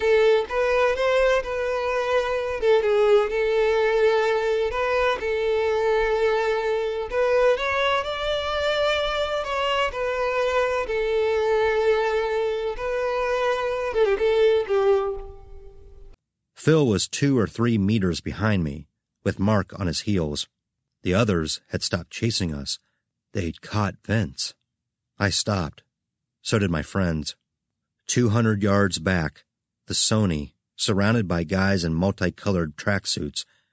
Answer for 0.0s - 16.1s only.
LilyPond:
\new Staff \with { instrumentName = "violin" } { \time 4/4 \tempo 4 = 127 a'4 b'4 c''4 b'4~ | b'4. a'8 gis'4 a'4~ | a'2 b'4 a'4~ | a'2. b'4 |
cis''4 d''2. | cis''4 b'2 a'4~ | a'2. b'4~ | b'4. a'16 g'16 a'4 g'4 | }